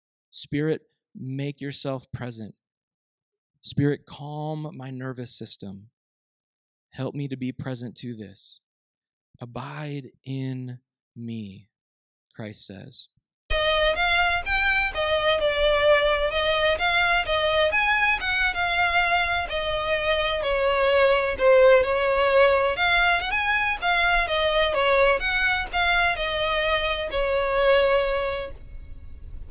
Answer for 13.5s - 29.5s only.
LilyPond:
\new Staff \with { instrumentName = "violin" } { \time 4/4 \tempo 4 = 128 dis''4 f''4 g''4 dis''4 | d''2 dis''4 f''4 | dis''4 gis''4 fis''8. f''4~ f''16~ | f''8. dis''2 cis''4~ cis''16~ |
cis''8. c''4 cis''2 f''16~ | f''8. fis''16 gis''4 f''4 dis''4 | cis''4 fis''4 f''4 dis''4~ | dis''4 cis''2. | }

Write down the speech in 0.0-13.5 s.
Spirit, make yourself present. Spirit, calm my nervous system. Help me to be present to this. Abide in me, Christ says.